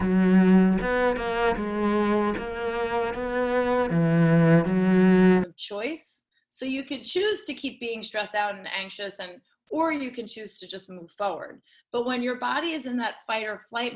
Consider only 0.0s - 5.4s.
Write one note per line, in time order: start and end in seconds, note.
0.00 0.78 F#3
0.81 1.16 B3
1.16 1.55 A#3
1.55 2.33 G#3
2.37 3.14 A#3
3.14 3.90 B3
3.90 4.65 E3
4.65 5.43 F#3